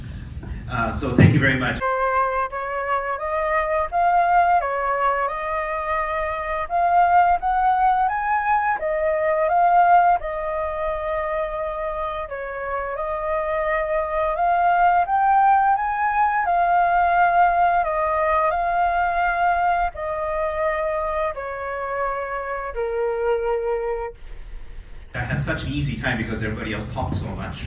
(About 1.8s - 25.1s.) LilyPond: \new Staff \with { instrumentName = "flute" } { \time 4/4 \tempo 4 = 86 c''4 cis''4 dis''4 f''4 | cis''4 dis''2 f''4 | fis''4 gis''4 dis''4 f''4 | dis''2. cis''4 |
dis''2 f''4 g''4 | gis''4 f''2 dis''4 | f''2 dis''2 | cis''2 ais'2 | }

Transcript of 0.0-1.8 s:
Uh, so thank you very much.